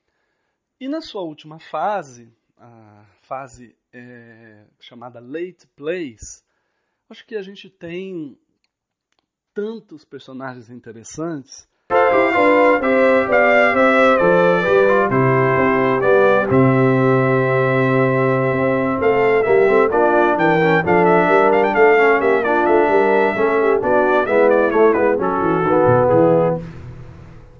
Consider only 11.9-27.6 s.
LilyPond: <<
  \new Staff \with { instrumentName = "trumpet" } { \time 4/4 \tempo 4 = 131 f''2 e''4 f''4 | e''4 d''2 c''4~ | c''4 d''4 e''2~ | e''2.~ e''8 f''8~ |
f''8 e''4 d''4 g''4 f''8 | e''4 f''16 g''16 f''4 e''8 d''8 e''8~ | e''2 d''4 e''8 d''8 | cis''8 b'8 a'2 gis'4 | }
  \new Staff \with { instrumentName = "horn" } { \time 4/4 c''4 b'4 c''4 d''4 | c''2 b'4 g'4~ | g'1~ | g'2.~ g'8 a'8~ |
a'8 g'4 f'4 ais'4 a'8~ | a'8 ais'4 a'4 g'8 f'4 | ais'4 a'8 g'8 fis'4 e'4~ | e'4 fis'2 e'4 | }
  \new Staff \with { instrumentName = "trombone" } { \time 4/4 a'8 g'8 f'4 g'2~ | g'4 a'4 g'8 f'8 e'4~ | e'4 b4 c'2~ | c'1~ |
c'8 ais8 c'8 d'4. cis'8 d'8~ | d'2 cis'4 d'4~ | d'4 cis'4 d'4 b4 | a8 b8 cis'4 b2 | }
  \new Staff \with { instrumentName = "tuba" } { \time 4/4 f'8 e'8 d'4 c'4 b4 | c'4 f4 g4 c4 | c'4 g4 c2~ | c2~ c8 c'4 a8~ |
a8 g8 a8 ais4 e4 f8~ | f8 g4 a4 ais4 a8 | g4 a4 b4 gis4 | a8 gis8 fis8 e8 dis8 b,8 e4 | }
>>